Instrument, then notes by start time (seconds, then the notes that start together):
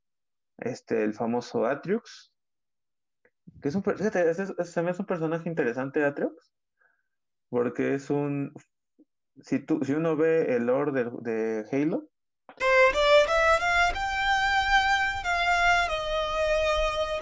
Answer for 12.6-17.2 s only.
violin
12.60 C5
12.93 D5
13.27 E5
13.59 F5
13.94 G5
15.23 F5
15.88 D#5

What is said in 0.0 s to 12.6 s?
este, el famoso Atriox, que es un, fíjate, es- un personaje interesante, Atriox, porque es un, si tú, si uno ve el lore de, de Halo,